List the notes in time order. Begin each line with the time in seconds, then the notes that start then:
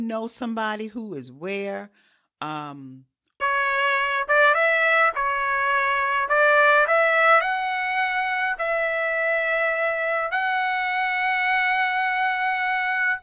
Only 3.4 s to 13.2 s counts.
3.40 C#5
4.28 D5
4.54 E5
5.15 C#5
6.28 D5
6.87 E5
7.40 F#5
8.58 E5
10.31 F#5